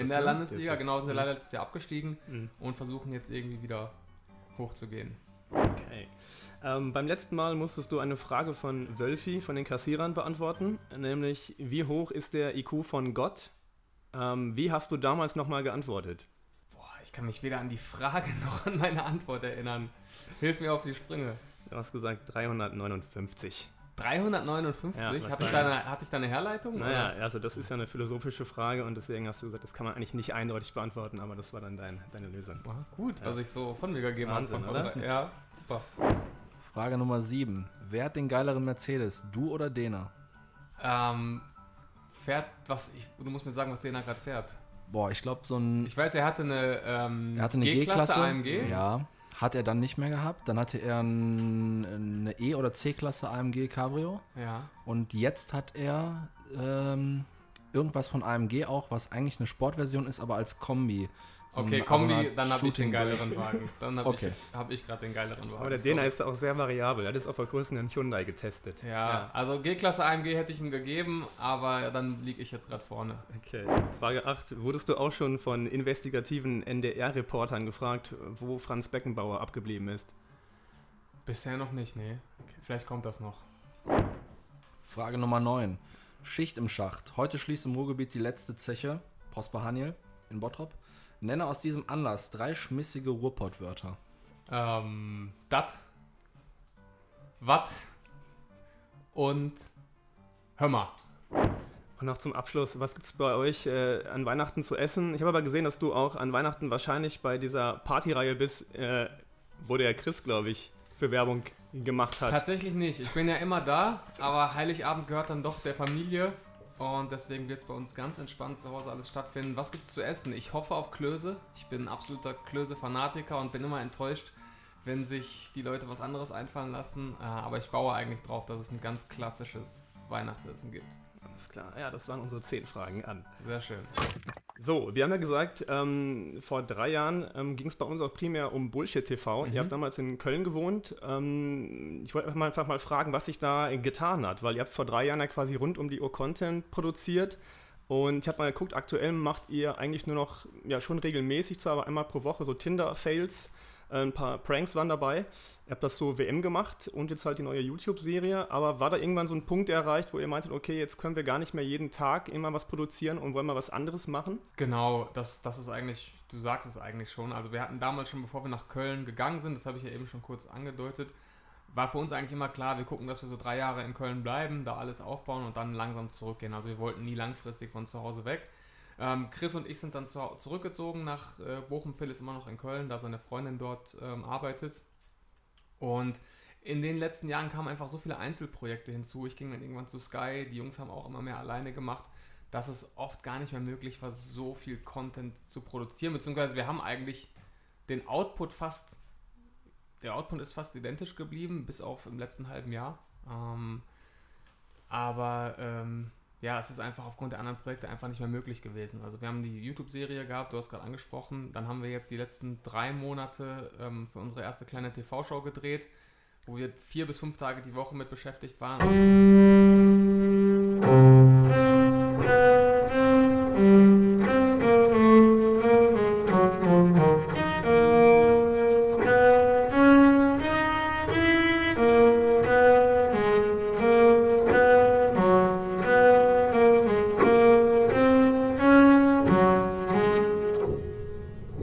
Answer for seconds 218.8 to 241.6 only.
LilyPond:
\new Staff \with { instrumentName = "double bass" } { \time 4/4 \tempo 4 = 88 g2. c4 | c'4 b4 c'4 g4 | c'8 ais8 a4 ais8 gis8 fis8 f8 | dis8 dis'8 ais2 b4 |
cis'4 dis'4 e'4 ais4 | b4 gis4 ais4 b4 | fis4 b4 ais8 gis8 ais4 | c'4 cis'4 fis4 gis4 | }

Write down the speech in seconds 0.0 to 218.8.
in der ne? Landesliga, genau, sind wir leider letztes Jahr abgestiegen Mhm. und versuchen jetzt irgendwie wieder hochzugehen. Okay. Ähm, beim letzten Mal musstest du eine Frage von Wölfi, von den Kassierern, beantworten, nämlich wie hoch ist der IQ von Gott? Ähm, wie hast du damals nochmal geantwortet? Boah, ich kann mich weder an die Frage noch an meine Antwort erinnern. Hilf mir auf die Sprünge. Du hast gesagt 359. 359? Ja, hatte, ich da eine, hatte ich da eine Herleitung? Naja, oder? also das ist ja eine philosophische Frage und deswegen hast du gesagt, das kann man eigentlich nicht eindeutig beantworten, aber das war dann dein, deine Lösung. Ah, gut, was ich so von mir gegeben habe. Wahnsinn, oder? Ja, super. Frage Nummer 7. Wer hat den geileren Mercedes? Du oder Dena? Ähm, fährt, was, ich, du musst mir sagen, was Dena gerade fährt. Boah, ich glaube, so ein. Ich weiß, er hatte eine, ähm, er hatte eine G-Klasse. AMG. Ja. Hat er dann nicht mehr gehabt. Dann hatte er ein, eine E- oder C-Klasse AMG Cabrio. ja. Und jetzt hat er ähm, irgendwas von AMG auch, was eigentlich eine Sportversion ist, aber als Kombi. So Okay, also eine dann habe ich den geileren Wagen. Dann habe Okay. ich, hab ich gerade den geileren Wagen. Aber der Sorry. Dena ist auch sehr variabel. Er hat jetzt auch vor kurzem einen Hyundai getestet. Ja, also G-Klasse AMG hätte ich ihm gegeben, aber dann liege ich jetzt gerade vorne. Okay. Frage 8. Wurdest du auch schon von investigativen NDR-Reportern gefragt, wo Franz Beckenbauer abgeblieben ist? Bisher noch nicht, nee. Vielleicht kommt das noch. Frage Nummer 9. Schicht im Schacht. Heute schließt im Ruhrgebiet die letzte Zeche, Prosper Haniel in Bottrop. Nenne aus diesem Anlass drei schmissige Ruhrpott-Wörter. Ähm, dat, wat und Hör Und noch zum Abschluss, was gibt es bei euch äh, an Weihnachten zu essen? Ich habe aber gesehen, dass du auch an Weihnachten wahrscheinlich bei dieser Partyreihe bist, äh, wo der Chris, glaube ich, für Werbung gemacht hat. Tatsächlich nicht. Ich bin ja immer da, aber Heiligabend gehört dann doch der Familie. Und deswegen wird es bei uns ganz entspannt zu Hause alles stattfinden. Was gibt es zu essen? Ich hoffe auf Klöße. Ich bin ein absoluter Klöße-Fanatiker und bin immer enttäuscht, wenn sich die Leute was anderes einfallen lassen. Äh, Aber ich baue eigentlich drauf, dass es ein ganz klassisches Weihnachtsessen gibt. Alles klar. Ja, das waren unsere zehn Fragen an. Sehr schön. So, wir haben ja gesagt, ähm, vor drei Jahren ähm, ging es bei uns auch primär um Bullshit TV. Mhm. Ihr habt damals in Köln gewohnt. Ähm, ich wollte einfach mal, einfach mal fragen, was sich da getan hat, weil ihr habt vor drei Jahren ja quasi rund um die Uhr Content produziert. Und ich habe mal geguckt, aktuell macht ihr eigentlich nur noch, ja schon regelmäßig, zwar aber einmal pro Woche so Tinder-Fails. Äh, Ein paar Pranks waren dabei. Ihr habt das so WM gemacht und jetzt halt die neue YouTube-Serie. Aber war da irgendwann so ein Punkt erreicht, wo ihr meintet, okay, jetzt können wir gar nicht mehr jeden Tag immer was produzieren und wollen mal was anderes machen? Genau, das, das ist eigentlich, du sagst es eigentlich schon. Also wir hatten damals schon, bevor wir nach Köln gegangen sind, das habe ich ja eben schon kurz angedeutet, war für uns eigentlich immer klar, wir gucken, dass wir so drei Jahre in Köln bleiben, da alles aufbauen und dann langsam zurückgehen. Also wir wollten nie langfristig von zu Hause weg. Ähm, Chris und ich sind dann zu, zurückgezogen nach äh, Bochum. Phil ist immer noch in Köln, da seine Freundin dort ähm, arbeitet. Und in den letzten Jahren kamen einfach so viele Einzelprojekte hinzu. Ich ging dann irgendwann zu Sky, die Jungs haben auch immer mehr alleine gemacht, dass es oft gar nicht mehr möglich war, so viel Content zu produzieren. Beziehungsweise wir haben eigentlich den Output fast, der Output ist fast identisch geblieben, bis auf im letzten halben Jahr. Ähm, aber ähm, ja, es ist einfach aufgrund der anderen Projekte einfach nicht mehr möglich gewesen. Also wir haben die YouTube-Serie gehabt, du hast gerade angesprochen. Dann haben wir jetzt die letzten drei Monate ähm, für unsere erste kleine TV-Show gedreht, wo wir vier bis fünf Tage die Woche mit beschäftigt waren.